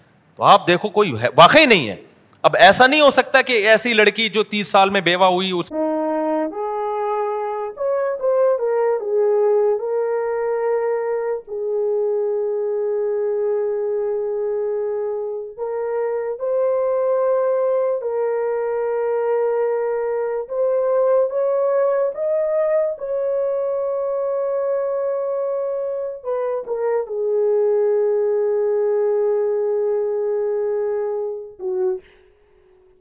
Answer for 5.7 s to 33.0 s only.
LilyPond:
\new Staff \with { instrumentName = "horn" } { \time 4/4 \tempo 4 = 73 dis'4 gis'4. cis''8 c''8 ais'8 | gis'4 ais'2 gis'4~ | gis'1 | ais'4 c''2 ais'4~ |
ais'2 c''4 cis''4 | dis''4 cis''2.~ | cis''4 b'8 ais'8 gis'2~ | gis'2.~ gis'8 fis'8 | }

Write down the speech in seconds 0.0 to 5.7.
تو آپ دیکھو کوئی واقعی نہیں ہے اب ایسا نہیں ہو سکتا کہ ایسی لڑکی جو تیس سال میں بیوہ ہوئی اس